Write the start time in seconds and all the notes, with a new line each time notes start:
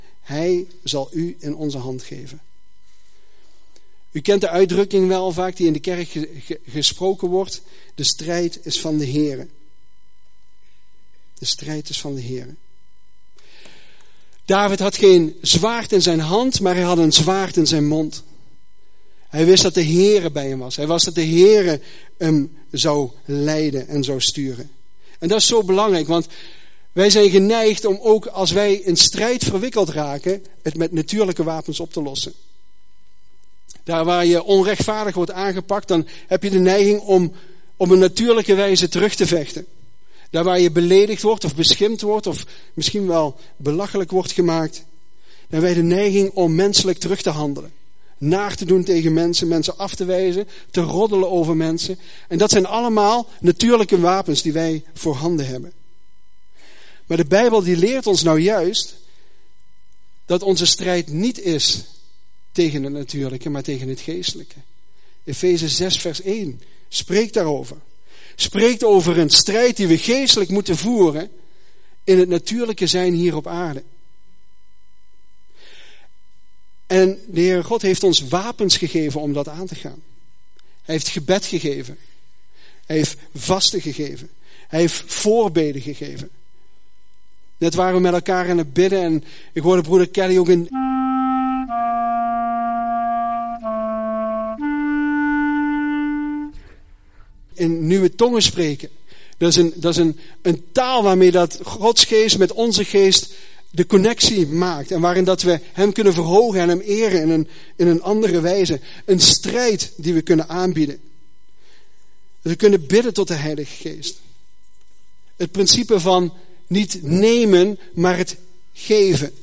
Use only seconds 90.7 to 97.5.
90.70 C4
91.66 A#3
93.60 A3
94.57 D4